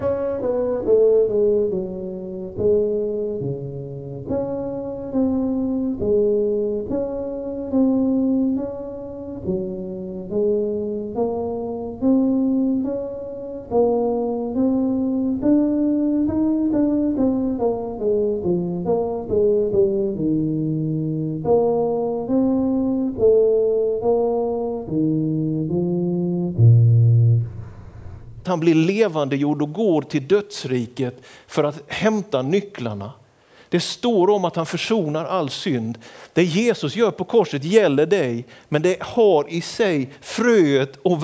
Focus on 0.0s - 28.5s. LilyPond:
\new Staff \with { instrumentName = "tuba" } { \time 4/4 \tempo 4 = 70 cis'8 b8 a8 gis8 fis4 gis4 | cis4 cis'4 c'4 gis4 | cis'4 c'4 cis'4 fis4 | gis4 ais4 c'4 cis'4 |
ais4 c'4 d'4 dis'8 d'8 | c'8 ais8 gis8 f8 ais8 gis8 g8 dis8~ | dis4 ais4 c'4 a4 | ais4 dis4 f4 ais,4 | }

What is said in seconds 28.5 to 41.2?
han blir levandegjord och går till dödsriket för att hämta nycklarna. Det står om att han försonar all synd. Det Jesus gör på korset gäller dig, men det har i sig fröet och